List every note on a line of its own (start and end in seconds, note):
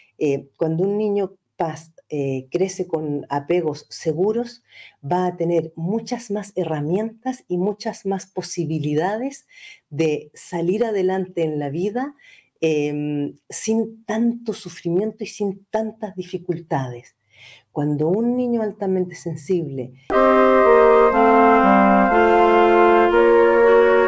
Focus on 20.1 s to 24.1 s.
20.10 20.63 C4
20.10 21.10 G4
20.10 23.11 C5
20.10 21.11 D#5
20.64 21.11 A#3
21.11 21.61 A3
21.11 22.11 C4
21.11 23.12 F5
21.62 22.09 G3
22.09 23.09 A3
22.09 23.61 F4
23.10 24.08 A#3
23.10 24.08 A#4
23.10 24.08 C#5
23.62 24.08 F#4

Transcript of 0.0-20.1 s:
Eh, cuando un niño crece con apegos seguros, va a tener muchas más herramientas y muchas más posibilidades de salir adelante en la vida Em, sin tanto sufrimiento y sin tantas dificultades. Cuando un niño altamente sensible